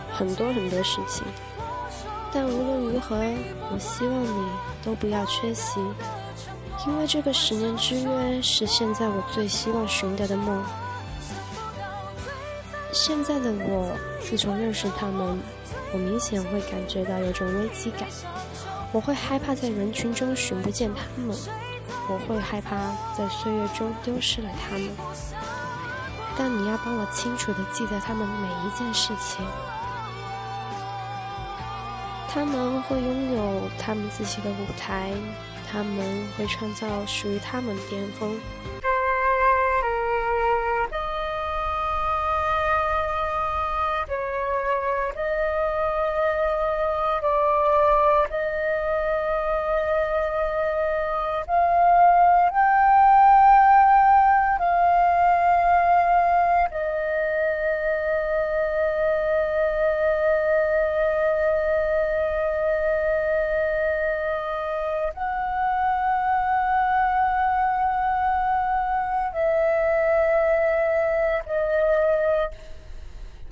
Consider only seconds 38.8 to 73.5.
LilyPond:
\new Staff \with { instrumentName = "flute" } { \time 4/4 \tempo 4 = 57 c''4 ais'4 dis''2~ | dis''4 cis''4 dis''2 | d''4 dis''2. | f''4 g''2 f''4~ |
f''4 dis''2.~ | dis''1~ | dis''4 fis''2.~ | fis''4 e''2 dis''4 | }